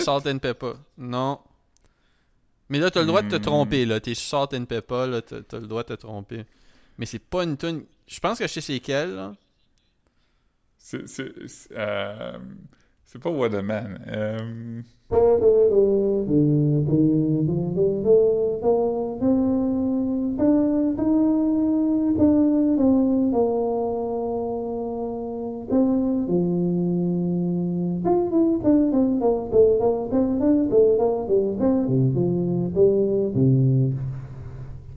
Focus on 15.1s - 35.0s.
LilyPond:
\new Staff \with { instrumentName = "tuba" } { \time 4/4 \tempo 4 = 102 ais8 a8 g4 d4 dis4 | f8 g8 a4 ais4 c'4~ | c'4 d'4 dis'2 | d'4 c'4 ais2~ |
ais2 c'4 f4~ | f2 f'8 e'8 d'8 c'8 | ais8 a8 ais8 c'8 d'8 a8 ais8 g8 | c'8 c8 f4 g4 c4 | }